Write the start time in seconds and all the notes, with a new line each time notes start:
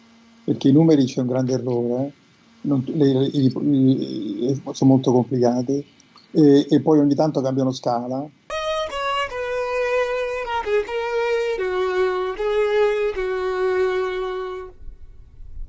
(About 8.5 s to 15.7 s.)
8.50 D#5
8.90 C#5
9.30 B4
10.44 A#4
10.64 G#4
10.87 A#4
11.58 F#4
12.37 G#4
13.15 F#4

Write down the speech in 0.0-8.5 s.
perché i numeri c'è un grande errore, eh. non, le, le, le, sono molto complicati e, e, poi ogni tanto cambiano scala,